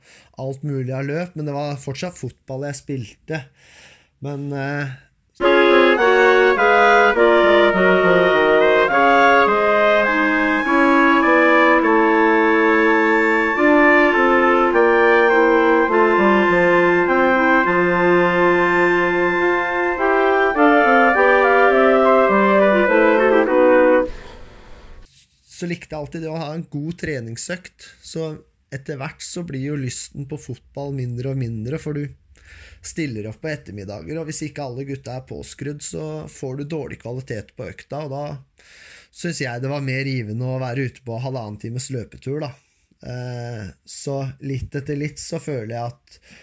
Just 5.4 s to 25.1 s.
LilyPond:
<<
  \new Staff \with { instrumentName = "clarinet" } { \time 4/4 \tempo 4 = 103 cis''4 fis''4 f''4 d''4 | dis''2 f''4 dis''4 | gis''2. a''4~ | a''1 |
g''2 a''2 | g''4 a''2.~ | a''4 g''4 f''4 g''8 f''8 | e''4 d''4 c''4 b'4 | }
  \new Staff \with { instrumentName = "trumpet" } { \time 4/4 gis'4 cis''4 b'4 ais'4~ | ais'4. c''8 cis''4 c''4~ | c''4 cis''4 d''4 cis''4~ | cis''2 d''4 a'4 |
d''4 c''2.~ | c''1~ | c''2 d''2~ | d''8 c''4 b'4 a'16 g'16 fis'4 | }
  \new Staff \with { instrumentName = "clarinet" } { \time 4/4 f'4 fis'4 gis'4 f'4 | fis'2 gis'2 | dis'4 e'2.~ | e'2 f'2~ |
f'4 e'4 f'2~ | f'8 e'8 f'2.~ | f'4 g'4 a'4 g'4~ | g'4.~ g'16 f'16 e'8 fis'16 e'16 dis'4 | }
  \new Staff \with { instrumentName = "bassoon" } { \time 4/4 cis'8 c'8 ais4 gis4 ais8 gis8 | fis8 f8 dis4 cis4 gis4~ | gis4 cis'4 b4 a4~ | a2 d'4 c'4 |
ais2 a8 g8 f4 | c'4 f2. | f'4 e'4 d'8 c'8 b4 | c'4 g4 a4 b4 | }
>>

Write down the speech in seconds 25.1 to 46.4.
så likte jeg alltid det å ha en god treningsøkt. Så etter hvert så blir jo lysten på fotball mindre og mindre, for du stiller opp på ettermiddager, og hvis ikke alle gutta er påskrudd, så får du dårlig kvalitet på økta, og da syns jeg det var mer givende å være ute på halvannen times løpetur, da. Eh, så litt etter litt så føler jeg at